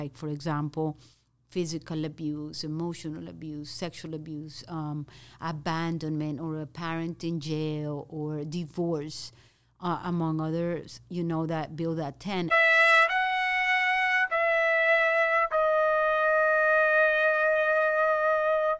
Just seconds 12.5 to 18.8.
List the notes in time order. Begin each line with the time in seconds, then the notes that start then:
12.50 E5
13.08 F#5
14.30 E5
15.51 D#5